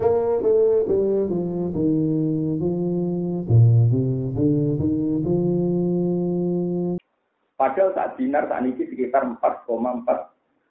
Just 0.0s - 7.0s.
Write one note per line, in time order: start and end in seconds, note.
0.00 0.42 A#3
0.42 0.85 A3
0.88 1.29 G3
1.29 1.73 F3
1.74 2.59 D#3
2.59 3.46 F3
3.48 3.91 A#2
3.91 4.34 C3
4.35 4.78 D3
4.79 5.22 D#3
5.24 6.98 F3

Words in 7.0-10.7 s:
Padahal saat dinar saat ini sekitar 4,4.